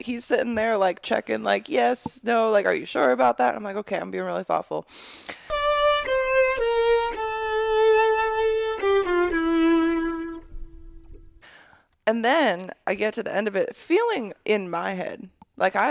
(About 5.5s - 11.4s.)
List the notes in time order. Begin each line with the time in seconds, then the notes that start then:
5.50 D5
6.06 C5
6.58 A#4
7.15 A4
8.81 G4
9.06 F4
9.31 E4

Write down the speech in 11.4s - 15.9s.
And then I get to the end of it, feeling in my head like I